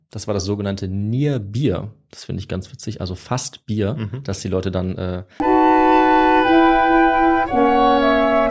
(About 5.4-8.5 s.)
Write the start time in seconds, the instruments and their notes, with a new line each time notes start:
5.40 tuba D#4, saxophone F#4, oboe B4, flute A5
6.43 saxophone E4, tuba E4, flute G5
7.46 tuba A#3, saxophone C#4, oboe C#5, flute F#5
8.00 flute E5